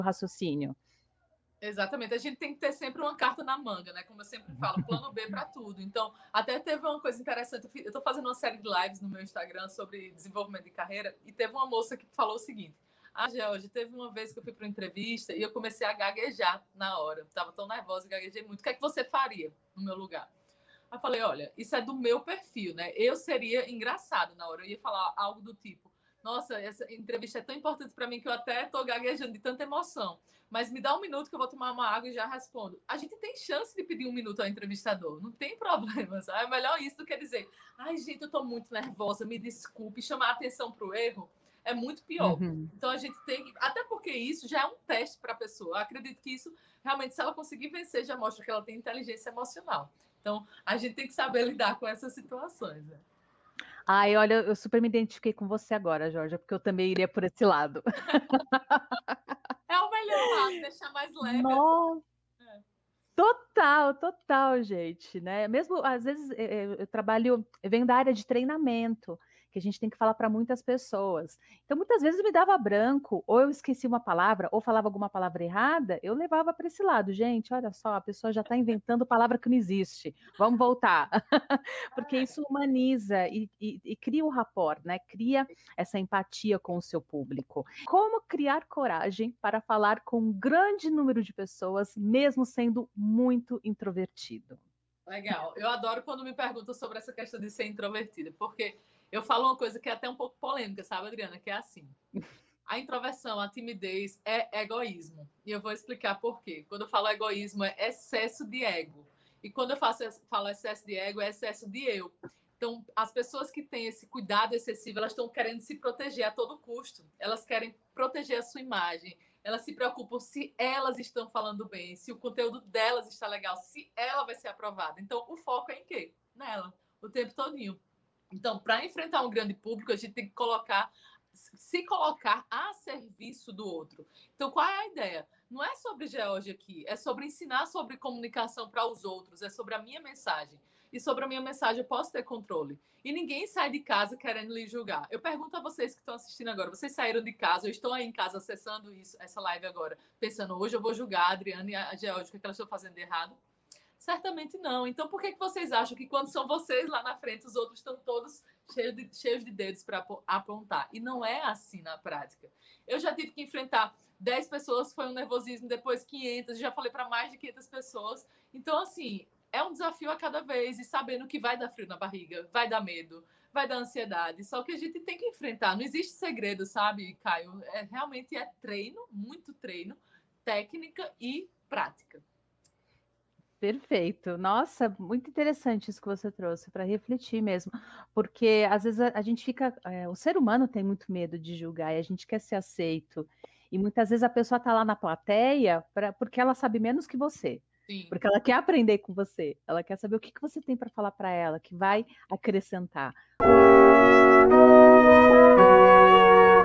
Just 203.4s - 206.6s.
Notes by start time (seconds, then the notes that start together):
203.40 A#3 C#4 G4 E5
203.97 F#4
204.49 B3 D#4 D#5
205.03 B4
205.31 E4
205.56 F#3 F#4 C#5
206.11 A#4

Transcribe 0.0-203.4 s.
raciocínio. Exatamente, a gente tem que ter sempre uma carta na manga, né? Como eu sempre falo, plano B para tudo. Então, até teve uma coisa interessante. Eu estou fazendo uma série de lives no meu Instagram sobre desenvolvimento de carreira e teve uma moça que falou o seguinte: ah, George, teve uma vez que eu fui para uma entrevista e eu comecei a gaguejar na hora. Estava tão nervosa e gaguejei muito. O que é que você faria no meu lugar? Eu falei, olha, isso é do meu perfil, né? Eu seria engraçado na hora. Eu ia falar algo do tipo, nossa, essa entrevista é tão importante para mim que eu até estou gaguejando de tanta emoção. Mas me dá um minuto que eu vou tomar uma água e já respondo. A gente tem chance de pedir um minuto ao entrevistador, não tem problema. É melhor isso do que dizer, ai, gente, eu estou muito nervosa, me desculpe, chamar atenção para o erro é muito pior. Uhum. Então a gente tem que. Até porque isso já é um teste para a pessoa. Eu acredito que isso, realmente, se ela conseguir vencer, já mostra que ela tem inteligência emocional. Então a gente tem que saber lidar com essas situações. Né? Ai, olha, eu super me identifiquei com você agora, Jorge, porque eu também iria por esse lado. é o melhor lado, deixar mais leve. Nossa. Total, total, gente, né? Mesmo às vezes eu, eu trabalho, eu venho da área de treinamento que a gente tem que falar para muitas pessoas. Então, muitas vezes me dava branco, ou eu esqueci uma palavra, ou falava alguma palavra errada, eu levava para esse lado. Gente, olha só, a pessoa já está inventando palavra que não existe. Vamos voltar. Porque ah. isso humaniza e, e, e cria o um rapport, né? Cria essa empatia com o seu público. Como criar coragem para falar com um grande número de pessoas, mesmo sendo muito introvertido? Legal. Eu adoro quando me perguntam sobre essa questão de ser introvertida, porque eu falo uma coisa que é até um pouco polêmica, sabe, Adriana? Que é assim. A introversão, a timidez é egoísmo. E eu vou explicar por quê. Quando eu falo egoísmo, é excesso de ego. E quando eu faço, falo excesso de ego, é excesso de eu. Então, as pessoas que têm esse cuidado excessivo, elas estão querendo se proteger a todo custo. Elas querem proteger a sua imagem. Elas se preocupam se elas estão falando bem, se o conteúdo delas está legal, se ela vai ser aprovada. Então, o foco é em quê? Nela, o tempo todinho. Então, para enfrentar um grande público, a gente tem que colocar se colocar a serviço do outro. Então, qual é a ideia? Não é sobre Georgia aqui, é sobre ensinar sobre comunicação para os outros, é sobre a minha mensagem. E sobre a minha mensagem eu posso ter controle. E ninguém sai de casa querendo lhe julgar. Eu pergunto a vocês que estão assistindo agora, vocês saíram de casa, eu estou aí em casa acessando isso, essa live agora, pensando, hoje eu vou julgar a Adriana e a Georgia, o que elas estão fazendo de errado? Certamente não. Então, por que, que vocês acham que quando são vocês lá na frente, os outros estão todos cheios de, cheios de dedos para apontar? E não é assim na prática. Eu já tive que enfrentar 10 pessoas, foi um nervosismo, depois 500, já falei para mais de 500 pessoas. Então, assim, é um desafio a cada vez e sabendo que vai dar frio na barriga, vai dar medo, vai dar ansiedade. Só que a gente tem que enfrentar. Não existe segredo, sabe, Caio? É, realmente é treino, muito treino, técnica e prática. Perfeito. Nossa, muito interessante isso que você trouxe para refletir mesmo, porque às vezes a, a gente fica, é, o ser humano tem muito medo de julgar e a gente quer ser aceito. E muitas vezes a pessoa está lá na plateia pra, porque ela sabe menos que você. Sim. Porque ela quer aprender com você, ela quer saber o que, que você tem para falar para ela, que vai acrescentar.